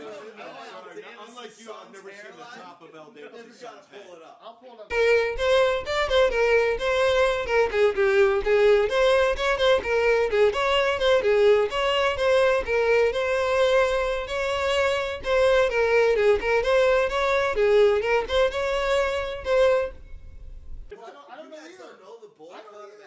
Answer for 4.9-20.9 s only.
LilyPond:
\new Staff \with { instrumentName = "violin" } { \time 4/4 \tempo 4 = 128 ais'4 c''4 d''8 c''8 ais'4 | c''4. ais'8 gis'8 g'4 gis'8~ | gis'8 c''4 cis''8 c''8 ais'4 gis'8 | cis''4 c''8 gis'4 cis''4 c''8~ |
c''8 ais'4 c''2~ c''8 | cis''2 c''4 ais'4 | gis'8 ais'8 c''4 cis''4 gis'4 | ais'8 c''8 cis''2 c''4 | }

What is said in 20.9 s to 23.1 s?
'cause I don't, I don't you know guys either. don't know the bull I don't cut of.